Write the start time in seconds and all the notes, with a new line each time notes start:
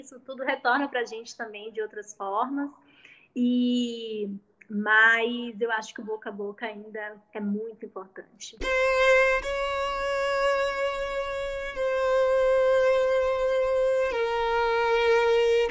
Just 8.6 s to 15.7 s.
8.63 C5
9.42 C#5
11.75 C5
14.12 A#4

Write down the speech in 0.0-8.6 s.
Isso tudo retorna para a gente também de outras formas. E mas eu acho que o boca a boca ainda é muito importante.